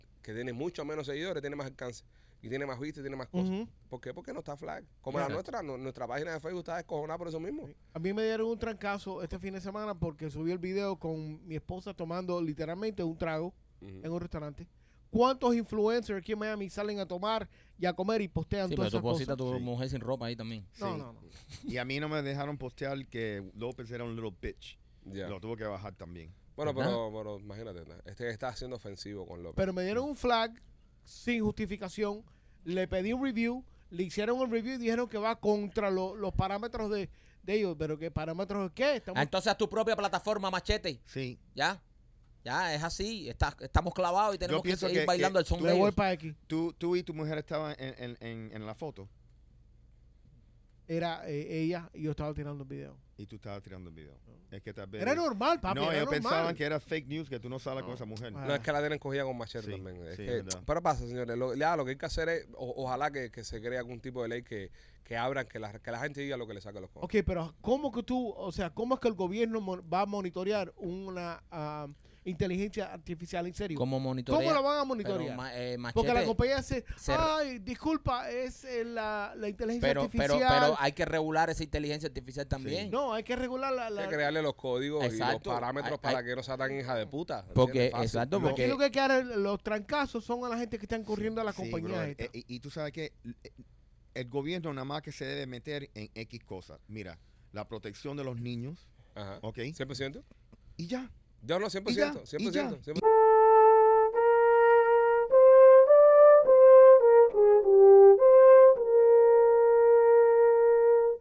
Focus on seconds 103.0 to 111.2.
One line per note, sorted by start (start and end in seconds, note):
103.02 104.13 A4
104.13 105.29 A#4
105.30 105.86 C5
105.86 106.44 D5
106.45 107.00 C5
107.00 107.29 A#4
107.33 107.62 G#4
107.63 108.18 G4
108.18 108.75 C5
108.76 111.21 A#4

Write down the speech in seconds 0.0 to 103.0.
que tiene mucho menos seguidores, tiene más alcance y tiene más vistas y tiene más cosas. ¿Por qué? Porque no está flag. Como la Exacto. nuestra, nu- nuestra página de Facebook está descojonada por eso mismo. A mí me dieron un trancazo este fin de semana porque subí el video con mi esposa tomando literalmente un trago Ujú. en un restaurante. ¿Cuántos influencers aquí en Miami salen a tomar y a comer y postean Sí, pero todas tú esas cosas? tu Sí. mujer sin ropa ahí también. No, Sí. no, no. Y a mí no me dejaron postear que López era un little bitch. Lo tuvo que bajar también. Bueno, pero, pero imagínate, este está siendo ofensivo con López. Pero me dieron un flag sin justificación. Le pedí un review. Le hicieron un review y dijeron que va contra lo- los parámetros de, de ellos. ¿Pero qué parámetros de qué? Estamos- Ah, entonces haz tu propia plataforma, machete. Sí. Ya. Ya, es así. Está- estamos clavados y tenemos que seguir que- bailando que el son tú de ellos. para aquí. Tú, tú y tu mujer estaban en, en, en, en la foto Era eh, ella y yo estaba tirando el video. y tú estabas tirando el video. Es que tal vez... Era normal, papi. no, era ellos normal. pensaban que era fake news, que tú no sales con No. esa mujer. No, es que la tienen cogida con machete Sí, también. Es sí, que- es verdad. pero pasa, señores. Lo, ya, lo que hay que hacer es, o- ojalá que, que se cree algún tipo de ley que, que abran, que la, que la gente diga lo que le saque los cojones. Ok, pero ¿cómo que tú, o sea, cómo es que el gobierno mon- va a monitorear una ah, inteligencia artificial en serio? ¿Cómo monitorear? ¿Cómo la van a monitorear? ma- eh, machete, Porque la compañía dice, se- ay, disculpa, es eh, la, la inteligencia pero, pero, artificial. pero hay que regular esa inteligencia artificial también. no, hay que regular la... Hay la que crearle los códigos y los parámetros Hay- para hay- que no sea tan hija de puta. Porque, exacto, Lo- porque... Aquí lo que hay que dar los trancazos son a la gente que están corriendo a la Sí, compañía brother. esta. Eh, y, y tú sabes que el gobierno nada más que se debe meter en X cosas. Mira, la protección de los niños Ajá. Ok. ¿100%? y ya. Yo no, 100%. Y ya, 100%. y ya, 100%.